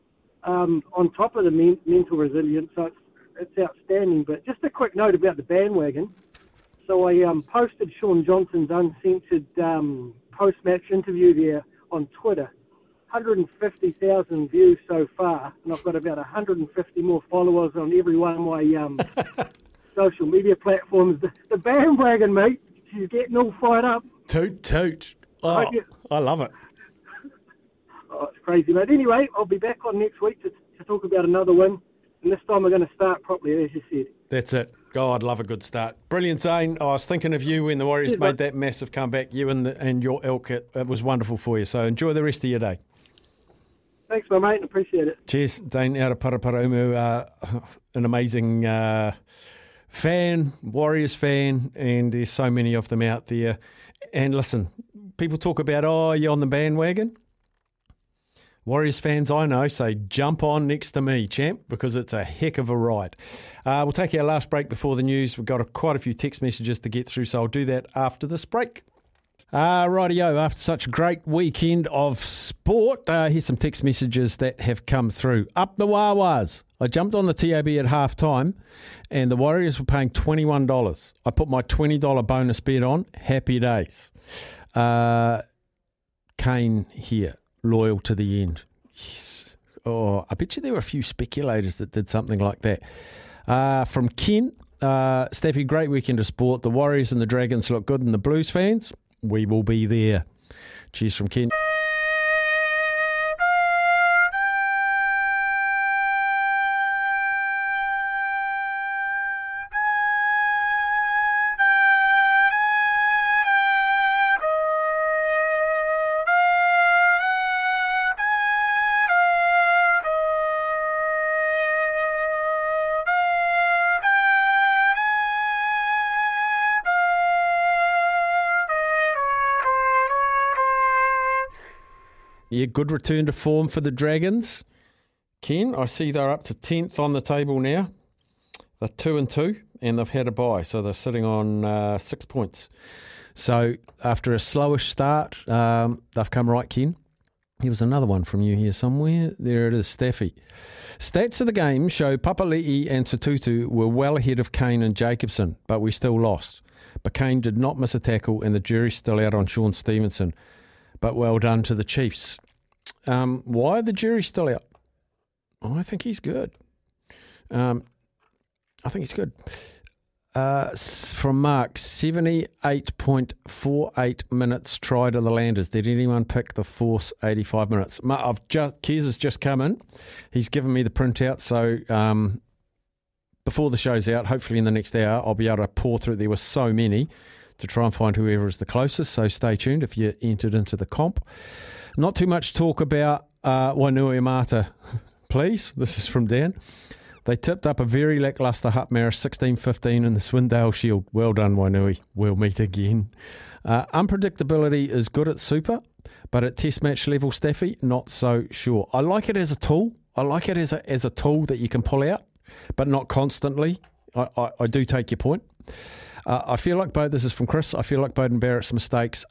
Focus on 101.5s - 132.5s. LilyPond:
\new Staff \with { instrumentName = "trumpet" } { \time 4/4 \tempo 4 = 64 dis''2 f''4 g''4~ | g''1~ | g''8. gis''2 g''4 gis''16~ | gis''8. g''4 dis''2 f''16~ |
f''8. fis''4 gis''4 f''4 dis''16~ | dis''2. f''4 | g''4 gis''2 f''4~ | f''4 dis''8 cis''8 c''8 cis''8 c''4 | }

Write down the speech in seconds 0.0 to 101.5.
Um, on top of the men- mental resilience, so it's, it's outstanding. But just a quick note about the bandwagon. So I um, posted Shaun Johnson's uncensored um, post-match interview there on Twitter. 150,000 views so far, and I've got about 150 more followers on every one of my um, social media platforms. The, the bandwagon, mate, she's getting all fired up. Toot toot. Oh, Right, yeah. I love it. Oh, it's crazy, mate. Anyway, I'll be back on next week to, to talk about another win, and this time we're going to start properly, as you said. That's it. God, love a good start. Brilliant, Zane. I was thinking of you when the Warriors Cheers, made that massive comeback. You and the, and your elk, it, it was wonderful for you. So enjoy the rest of your day. Thanks, my mate. Appreciate it. Cheers, Dane out of Paraparaumu. Uh, an amazing uh, fan, Warriors fan, and there's so many of them out there. And listen, people talk about, oh, you're on the bandwagon. Warriors fans I know say jump on next to me, champ, because it's a heck of a ride. Uh, we'll take our last break before the news. We've got a, quite a few text messages to get through, so I'll do that after this break. Uh, rightio, after such a great weekend of sport, uh, here's some text messages that have come through. Up the Wawas. I jumped on the TAB at half time and the Warriors were paying $21. I put my $20 bonus bet on. Happy days. Uh, Kane here, loyal to the end. Yes. Oh, I bet you there were a few speculators that did something like that. Uh, from Ken, uh, Staffy, great weekend of sport. The Warriors and the Dragons look good, and the Blues fans, we will be there. Cheers from Ken.